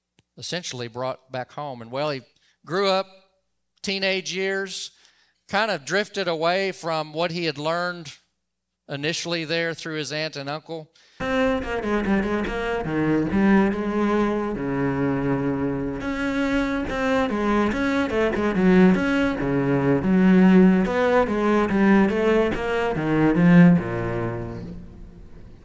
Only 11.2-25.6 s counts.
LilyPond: \new Staff \with { instrumentName = "cello" } { \time 4/4 \tempo 4 = 143 c'4 ais8 gis8 g8 gis8 ais4 | dis4 g4 gis2 | cis2.~ cis8 cis'8~ | cis'4. c'4 gis4 cis'8~ |
cis'8 a8 gis8 fis4 cis'4 cis8~ | cis4 fis2 b4 | gis4 g4 a4 ais4 | dis4 f4 ais,2 | }